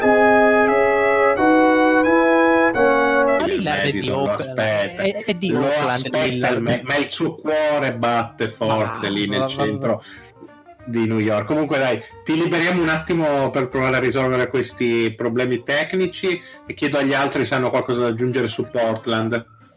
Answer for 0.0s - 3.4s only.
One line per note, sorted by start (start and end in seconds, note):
0.00 0.68 C4
0.00 1.37 G#4
0.00 0.68 D#5
0.00 0.67 G#5
0.67 1.36 C#4
0.67 1.37 C#5
0.67 1.36 E5
1.36 2.05 D#4
1.36 2.05 F#4
1.36 2.73 B4
1.36 2.04 F#5
2.04 2.73 E4
2.04 2.74 E4
2.04 2.72 G#5
2.73 3.39 A#3
2.73 3.39 C#4
2.73 3.39 C#5
2.73 3.24 F#5
3.26 3.39 E5